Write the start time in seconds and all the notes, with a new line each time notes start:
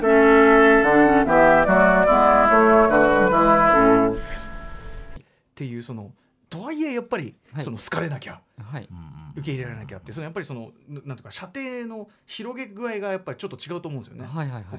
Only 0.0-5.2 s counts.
0.00 A3 C#4 A4 E5
0.82 D3 D4 F#5
1.05 C#4
1.24 E3 B3 G4 E5
1.64 F#3 A3 F#4 D5
2.06 G#3 B3 E4
2.48 A3 C#5
2.89 D3 F#4 B4
3.11 G#3
3.21 F#3
3.30 E3 G#3 E4
3.71 A2 C#4 A4